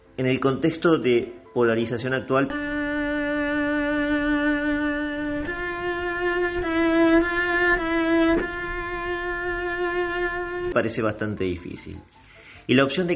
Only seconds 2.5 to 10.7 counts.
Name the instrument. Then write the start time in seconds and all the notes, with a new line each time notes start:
cello
2.50 D4
5.46 F4
6.62 E4
7.21 F4
7.77 E4
8.40 F4